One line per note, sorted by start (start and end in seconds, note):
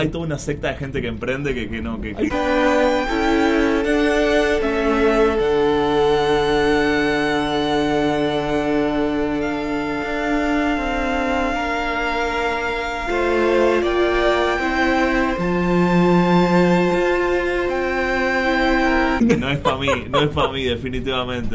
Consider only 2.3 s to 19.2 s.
2.30 3.06 B3
2.30 3.08 D4
2.30 3.06 B4
2.30 3.83 G5
3.08 3.84 C#4
3.08 3.84 E4
3.08 11.54 A4
3.83 4.60 D4
3.83 4.60 F#5
4.60 5.37 A3
4.60 5.37 C#4
4.60 5.38 E5
5.38 10.01 D3
5.38 13.06 D4
5.38 9.40 F#5
9.40 13.83 F5
10.02 10.77 D4
10.77 11.54 C4
11.54 13.08 A#3
11.54 13.08 A#4
13.06 13.82 A3
13.06 14.60 F4
13.06 13.82 C5
13.82 14.58 A#3
13.82 14.59 D5
13.82 15.38 G5
14.58 15.35 C4
14.58 15.37 E4
14.58 18.83 C5
15.37 16.91 F3
15.37 18.44 F4
15.37 17.69 A5
16.93 17.68 F4
17.68 19.20 C4
17.68 19.20 G5
18.44 19.20 E4
18.83 19.20 A#4